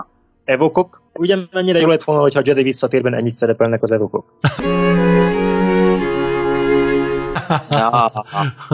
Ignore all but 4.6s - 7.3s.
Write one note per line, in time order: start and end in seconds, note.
4.60 5.32 F3
4.60 7.35 C#4
4.60 5.63 G#4
4.60 4.95 C#5
4.95 5.30 B4
5.32 6.01 F#3
5.32 5.99 A#4
5.67 5.98 F#4
5.98 7.35 C#3
5.98 7.35 F4
5.98 7.35 G#4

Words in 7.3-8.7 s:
Ja.